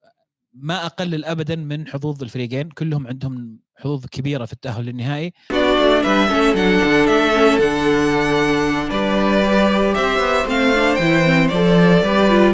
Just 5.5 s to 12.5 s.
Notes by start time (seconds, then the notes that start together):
5.50 B3 D4 F#4 D5
5.77 A3
6.02 G3 B4 E5
6.28 A3 C#4 A4
6.53 F#3 D4 F#5
6.84 D3
7.06 A3 E5
7.32 C#4
7.58 D3 D4 F#5
8.89 G3 B4 D5
9.44 G4
9.94 C4 C5 E5
10.18 B3
10.45 A3 C4 F5
10.74 D4
10.95 E3 G5
11.02 E4
11.23 C4
11.48 F3 A4 D5
12.02 G3 G4 B4
12.30 F4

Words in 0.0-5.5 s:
ما أقلل ابدا من حظوظ الفريقين. كلهم عندهم حظوظ كبيرة في التأهل للنهائي.